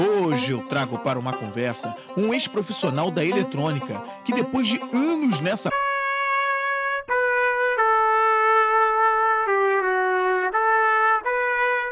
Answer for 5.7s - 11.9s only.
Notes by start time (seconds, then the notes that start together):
5.70 C#5
7.08 B4
7.77 A4
9.47 G4
9.81 F#4
10.52 A4
11.24 B4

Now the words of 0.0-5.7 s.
Hoje eu trago para uma conversa um ex-profissional da eletrônica que, depois de anos nessa